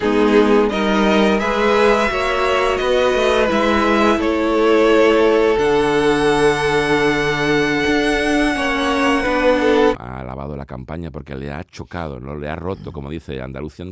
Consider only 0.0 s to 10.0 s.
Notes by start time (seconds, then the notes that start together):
0.00 G#3 B3 D#4 G#4
0.69 G3 D#4 A#4 D#5
1.39 G#3 G#4 B4 E5
2.07 A#3 F#4 C#5
2.77 B3 B4 D#5
3.14 A3
3.47 G#3 E4 E5
4.17 A3 A4 C#5
5.57 D3 D4 F#5
7.86 D4
8.53 A#3 C#4 C#5
9.22 B3 D4 B4
9.60 A4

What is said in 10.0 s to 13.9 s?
ha alabado la campaña porque le ha chocado, no le ha roto, como dice Andalusian